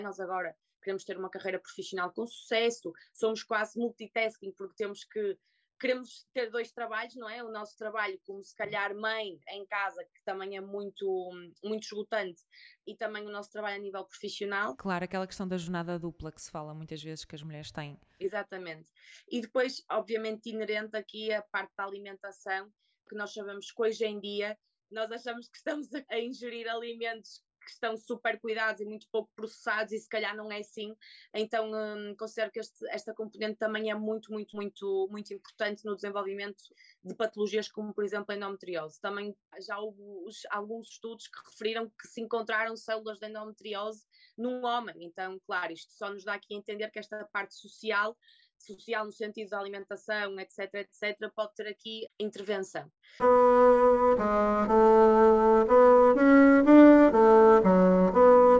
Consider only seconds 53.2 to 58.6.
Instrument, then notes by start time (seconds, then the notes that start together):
bassoon
53.20 B3
54.17 G#3
54.67 A3
55.67 B3
56.14 C#4
56.64 D4
57.11 A3
57.63 F#3
58.12 B3